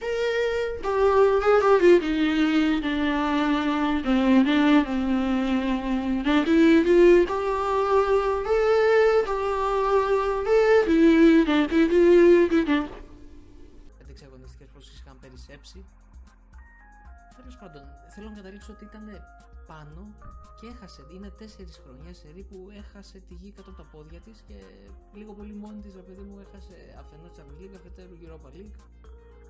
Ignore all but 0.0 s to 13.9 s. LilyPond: \new Staff \with { instrumentName = "viola" } { \time 4/4 \tempo 4 = 149 ais'2 g'4. gis'8 | g'8 f'8 dis'2 d'4~ | d'2 c'4 d'4 | c'2.~ c'8 d'8 |
e'4 f'4 g'2~ | g'4 a'2 g'4~ | g'2 a'4 e'4~ | e'8 d'8 e'8 f'4. e'8 d'8 | }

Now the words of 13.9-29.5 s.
5-6 αγωνιστικές πόσες είχαν περισσέψει Τέλος πάντων, θέλω να καταλήξω ότι ήταν πάνω και έχασε. Είναι τέσσερις χρονιές σε που έχασε τη γη κάτω από τα πόδια της και λίγο πολύ μόνη της, παιδί μου, έχασε αφενό Champions League, αφετέρου Europa League.